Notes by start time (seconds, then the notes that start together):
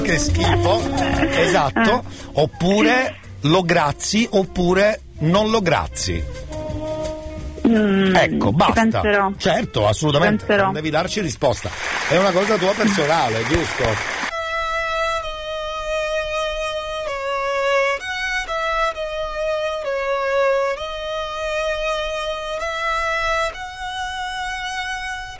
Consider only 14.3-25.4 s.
14.30 E5
15.22 D#5
17.07 C#5
18.00 F#5
18.47 E5
18.94 D#5
19.84 C#5
20.76 D#5
22.59 E5
23.53 F#5